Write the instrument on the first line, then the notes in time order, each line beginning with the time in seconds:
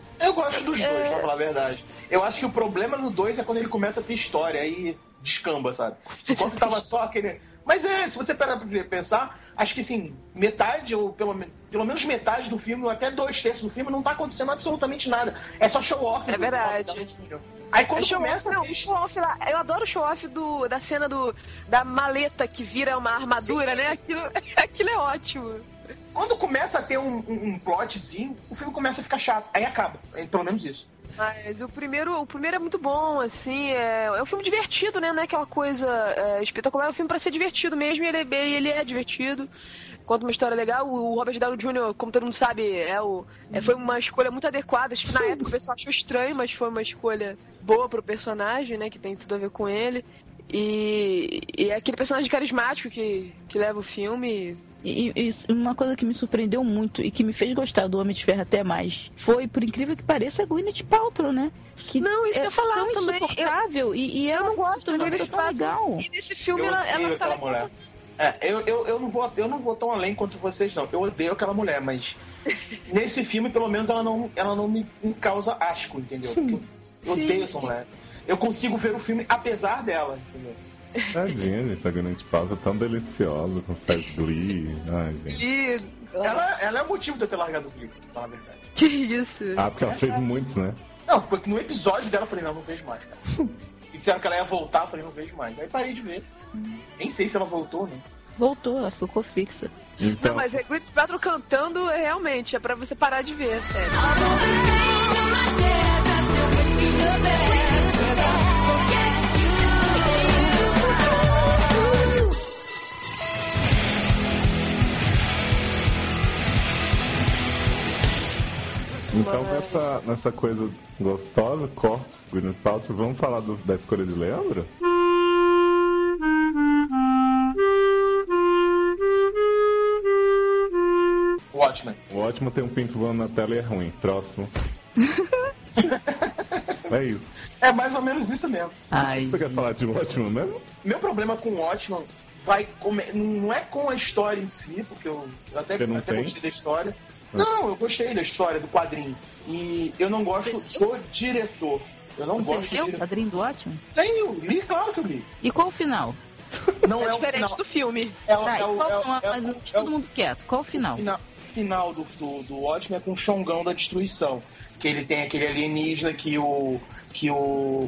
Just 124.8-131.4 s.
clarinet
124.80 F4
126.18 D#4
126.52 D4
126.87 C4
127.54 G4
128.27 F4
128.97 G4
129.32 G#4
130.01 G4
130.70 F4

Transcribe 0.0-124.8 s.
Eu gosto dos dois, É. pra falar a verdade. Eu acho que o problema no dois é quando ele começa a ter história, aí descamba, sabe? Enquanto tava só aquele. Mas é, se você parar pra pensar, acho que assim, metade, ou pelo, me- pelo menos metade do filme, ou até dois terços do filme, não tá acontecendo absolutamente nada. É só show off. É verdade. Aí quando É começa off, não, ter show off lá. Eu adoro o show off do, da cena do, da maleta que vira uma armadura, Sim. né? Aquilo, aquilo é ótimo. Quando começa a ter um, um, plotzinho, o filme começa a ficar chato. Aí acaba. É pelo menos isso. Mas o primeiro, o primeiro é muito bom, assim, é, é um filme divertido, né? Não é aquela coisa é, espetacular, é um filme pra ser divertido mesmo, e ele é, ele é divertido. Conta uma história legal. O Robert Downey Jr., como todo mundo sabe, é o, é, foi uma escolha muito adequada. Acho que na época o pessoal achou estranho, mas foi uma escolha boa pro personagem, né? Que tem tudo a ver com ele. E, e é aquele personagem carismático que, que leva o filme. E, e uma coisa que me surpreendeu muito e que me fez gostar do Homem de Ferro até mais foi, por incrível que pareça, a Gwyneth Paltrow, né? Que Não, isso é que eu falar tão também. insuportável e, e Eu não gosto é uma pessoa Gwyneth tão Paltrow. legal. E nesse filme Eu ela, ela tá aquela legal. mulher. É, eu, eu, eu, não vou, eu não vou tão além quanto vocês, não. Eu odeio aquela mulher, mas nesse filme, pelo menos, ela não, ela não me, me causa asco, entendeu? Porque eu, eu odeio essa mulher. Eu consigo ver o filme apesar dela, entendeu? Tadinha, gente, tá vendo de pausa tão deliciosa, com faz Glee. Ai, gente. E... Ela, ela é o motivo de eu ter largado o clipe, pra falar a verdade. Que isso? Ah, porque ela fez muitos, né? Não, porque no episódio dela eu falei, não, não vejo mais, cara. E disseram que ela ia voltar, eu falei, não vejo mais. Aí parei de ver. Nem sei se ela voltou, né? Voltou, ela ficou fixa. Então, Não, mas é Gwyneth Paltrow cantando é realmente, é pra você parar de ver, sério. Chest nessa, nessa coisa gostosa, corpos, Gwyneth Paltrow, vamos falar do- da escolha de Leandro?